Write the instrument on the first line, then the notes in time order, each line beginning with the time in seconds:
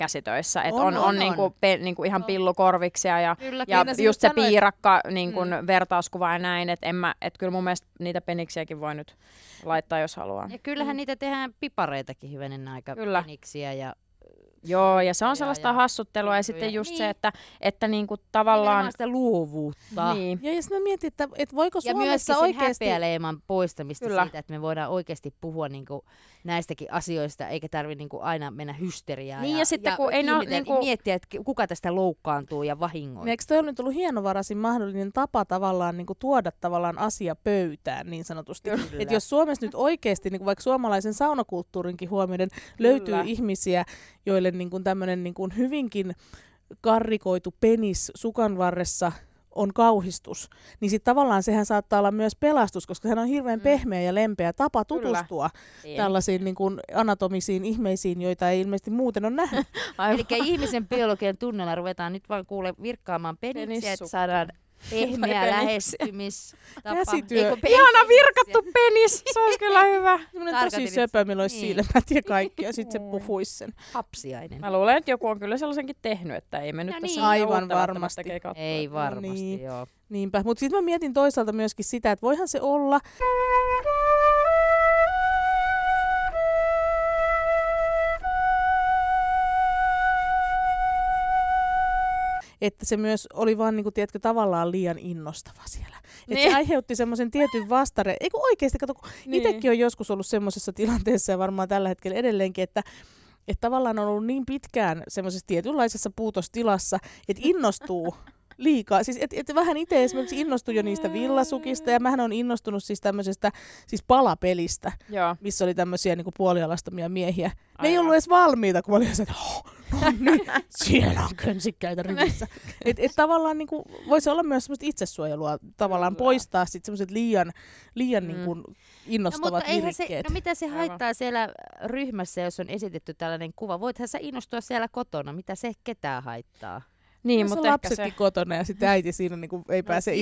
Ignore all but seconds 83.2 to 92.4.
flute
83.20 B4
83.84 D5
84.44 E5
85.06 F#5
86.31 E5
88.21 F#5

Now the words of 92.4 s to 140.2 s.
että se myös oli vaan niinku, tiedätkö, tavallaan liian innostava siellä. Että Niin. se aiheutti semmoisen tietyn vastare. Eikö oikeasti, kato, kun Niin. itsekin on joskus ollut semmoisessa tilanteessa ja varmaan tällä hetkellä edelleenkin, että että tavallaan on ollut niin pitkään semmoisessa tietynlaisessa puutostilassa, että innostuu liikaa. Siis et, et vähän itse esimerkiksi innostui jo niistä villasukista ja mähän on innostunut siis tämmöisestä siis palapelistä, Joo. missä oli tämmöisiä niinku puolialastomia miehiä. Ne ei Aivan. ollut edes valmiita, kun mä olin se, että oh, no niin, siellä on könsikkäitä rivissä. Et, et tavallaan niinku, voisi olla myös semmoista itsesuojelua, tavallaan Kyllä. poistaa sit semmoiset liian, liian Mm. niinku No, innostavat mutta eihän se, no mitä se Aivan. haittaa siellä ryhmässä, jos on esitetty tällainen kuva? Voithan sä innostua siellä kotona, mitä se ketään haittaa? Niin, mutta ehkä lapsetkin se, kotona ja sitten äiti siinä niinku ei No pääse sit-